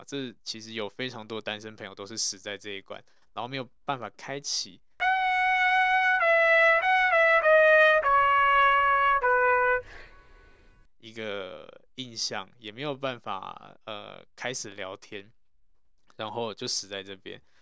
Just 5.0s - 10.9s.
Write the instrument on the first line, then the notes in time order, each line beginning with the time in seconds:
trumpet
5.00 F#5
6.20 E5
6.82 F#5
7.11 E5
7.42 D#5
8.03 C#5
9.21 B4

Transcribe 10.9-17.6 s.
一个印象，也没有办法呃开始聊天，然后就死在这边。